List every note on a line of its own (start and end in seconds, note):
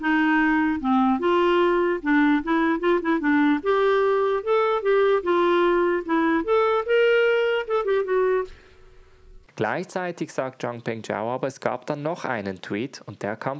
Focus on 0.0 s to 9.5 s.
0.00 0.80 D#4
0.80 1.19 C4
1.19 2.00 F4
2.02 2.43 D4
2.43 2.79 E4
2.79 3.00 F4
3.01 3.20 E4
3.20 3.60 D4
3.63 4.43 G4
4.43 4.82 A4
4.82 5.22 G4
5.23 6.03 F4
6.05 6.44 E4
6.44 6.84 A4
6.85 7.66 A#4
7.67 7.84 A4
7.84 8.04 G4
8.04 8.44 F#4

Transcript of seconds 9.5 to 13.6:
Gleichzeitig sagt Zhang Peng Zhao aber, es gab dann noch einen Tweet und der kam